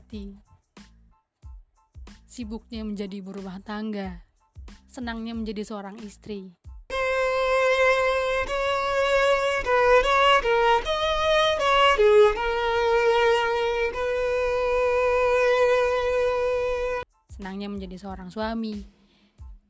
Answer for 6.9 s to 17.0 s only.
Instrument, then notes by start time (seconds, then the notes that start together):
violin
6.90 C5
8.47 C#5
9.64 B4
10.03 C#5
10.42 A#4
10.85 D#5
11.59 C#5
11.97 G#4
12.35 A#4
13.93 B4